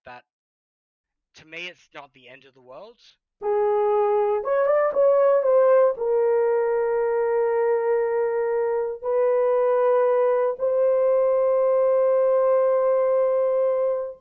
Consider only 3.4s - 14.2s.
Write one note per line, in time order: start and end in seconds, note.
3.41 4.43 G#4
4.43 4.66 C#5
4.66 4.92 D5
4.93 5.43 C#5
5.43 5.94 C5
5.97 9.02 A#4
9.02 10.56 B4
10.58 14.17 C5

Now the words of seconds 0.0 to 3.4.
that, to me, it's not the end of the world.